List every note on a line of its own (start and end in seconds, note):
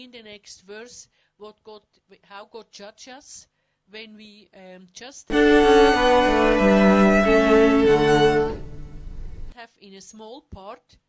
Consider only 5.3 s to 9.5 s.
5.30 7.23 D4
5.30 5.63 D4
5.30 5.94 A4
5.30 6.58 F#5
5.63 5.93 C#4
5.93 6.25 B3
5.93 7.22 B4
6.26 6.58 A3
6.58 7.23 G3
6.58 7.85 E5
7.24 7.84 A3
7.24 7.88 C#4
7.24 8.52 A4
7.84 8.48 D3
7.84 8.52 A3
7.84 8.48 F#5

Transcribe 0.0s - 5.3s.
in the next verse what God, how God judges us when we um, just